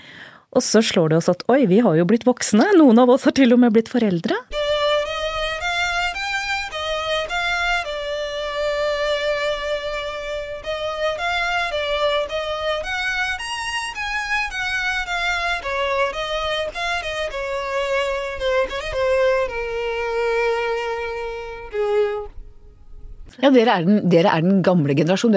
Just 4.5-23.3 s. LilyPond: \new Staff \with { instrumentName = "violin" } { \time 4/4 \tempo 4 = 108 d''4 dis''4 f''4 g''4 | dis''4 f''4 d''2~ | d''2. dis''4 | f''4 d''4 dis''4 fis''4 |
ais''4 gis''4 fis''4 f''4 | cis''4 dis''4 f''8 dis''8 cis''4~ | cis''4 c''8 cis''16 dis''16 c''4 ais'4~ | ais'2. gis'4 | }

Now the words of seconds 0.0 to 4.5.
Og så slår det oss at oi, vi har jo blitt voksne. Noen av oss har til og med blitt foreldre.